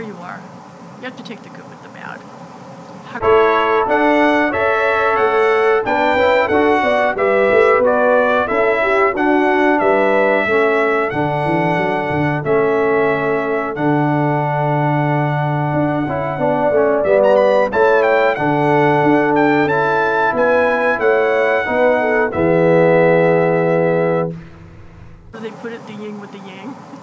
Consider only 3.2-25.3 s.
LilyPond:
<<
  \new Staff \with { instrumentName = "trumpet" } { \time 4/4 \tempo 4 = 91 cis''4 fis''4 e''4 fis''4 | g''4 fis''4 e''4 d''4 | e''4 fis''4 e''2 | fis''2 e''2 |
fis''1~ | fis''4 e''16 ais''16 b''8 a''8 g''8 fis''4~ | fis''8 g''8 a''4 gis''4 fis''4~ | fis''4 e''2. | }
  \new Staff \with { instrumentName = "horn" } { \time 4/4 a'2 cis''2 | b'4 a'8 d''8 b'2 | a'8 g'8 fis'4 b'4 a'4~ | a'1~ |
a'1 | d''2 cis''4 a'4~ | a'2 b'4 cis''4 | b'8 a'8 gis'2. | }
  \new Staff \with { instrumentName = "trombone" } { \time 4/4 e'4 d'4 a'2 | d'8 e'8 fis'4 g'4 fis'4 | e'4 d'2 cis'4 | d'2 cis'2 |
d'2.~ d'8 e'8 | d'8 cis'8 b4 e'4 d'4~ | d'4 e'2. | dis'4 b2. | }
  \new Staff \with { instrumentName = "tuba" } { \time 4/4 a4 d'4 cis'4 a4 | b8 cis'8 d'8 b8 g8 a8 b4 | cis'4 d'4 g4 a4 | d8 e8 fis8 d8 a2 |
d2. d'8 cis'8 | b8 a8 g4 a4 d4 | d'4 cis'4 b4 a4 | b4 e2. | }
>>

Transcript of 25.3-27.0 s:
do they put it? The yin with the yang?